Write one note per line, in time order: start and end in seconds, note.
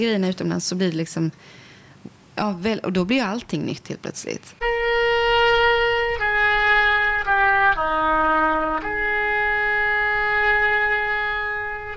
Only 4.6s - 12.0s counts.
4.61 6.19 A#4
6.19 7.24 G#4
7.25 7.75 G4
7.75 8.81 D#4
8.82 11.97 G#4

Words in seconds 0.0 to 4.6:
grejerna utomlands så blir det liksom... Ja, väl, och då blir ju allting nytt helt plötsligt.